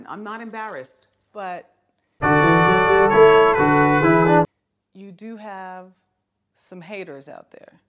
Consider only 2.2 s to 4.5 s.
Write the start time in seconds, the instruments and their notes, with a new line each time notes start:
2.21 tuba D3, trombone F#4, horn A4, trumpet D5
2.42 tuba E3
2.66 tuba F#3
2.87 tuba G3
3.09 tuba A3, trombone E4, trumpet C#5
3.53 tuba D3, trombone F#4, trumpet B4
3.99 tuba E3, trombone E4, horn G#4
4.26 trombone D4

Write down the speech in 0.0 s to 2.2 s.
I'm not embarrassed. But